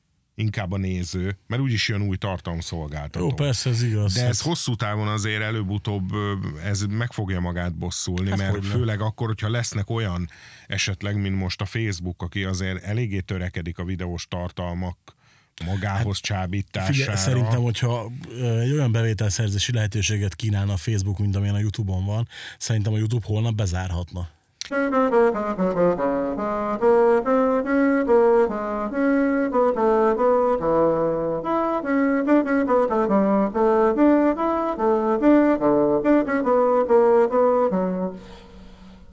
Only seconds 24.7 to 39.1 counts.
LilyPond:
\new Staff \with { instrumentName = "bassoon" } { \time 4/4 \tempo 4 = 143 cis'8 c'8 ais8 gis8 fis8 f8 cis4 | gis4 ais4 c'4 cis'4 | ais4 gis4 cis'4. b8 | a4 b4 e2 |
e'4 cis'4 d'8 cis'8 b8 a8 | g4 a4 d'4 e'4 | a4 d'4 d4 d'8 cis'8 | b4 ais4 b4 fis4 | }